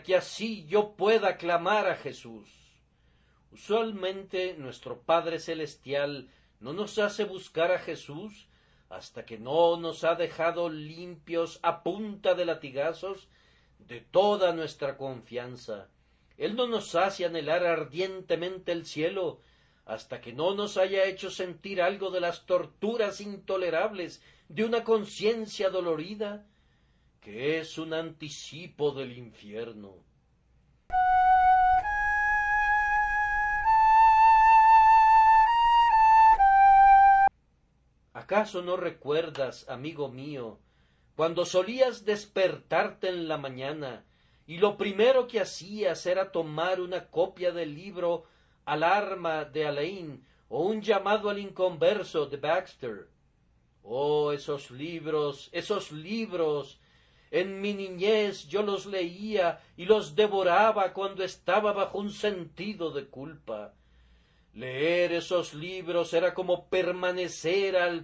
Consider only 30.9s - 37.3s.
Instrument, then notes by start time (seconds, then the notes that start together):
flute
30.90 F#5
31.82 G#5
33.64 A5
35.46 A#5
35.90 A5
36.37 G5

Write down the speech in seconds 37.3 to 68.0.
¿Acaso no recuerdas, amigo mío, cuando solías despertarte en la mañana y lo primero que hacías era tomar una copia del libro Alarma de Alain o un llamado al inconverso de Baxter. Oh, esos libros, esos libros. En mi niñez yo los leía y los devoraba cuando estaba bajo un sentido de culpa. Leer esos libros era como permanecer al